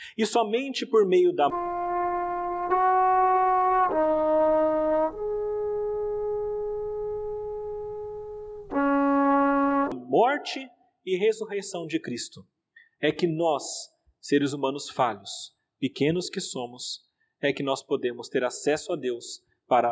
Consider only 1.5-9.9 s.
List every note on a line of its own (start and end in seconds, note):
1.50 2.69 F4
2.69 3.89 F#4
3.91 5.11 D#4
5.11 8.70 G#4
8.70 9.90 C#4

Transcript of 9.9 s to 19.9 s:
morte e ressurreição de Cristo é que nós, seres humanos falhos, pequenos que somos, é que nós podemos ter acesso a Deus para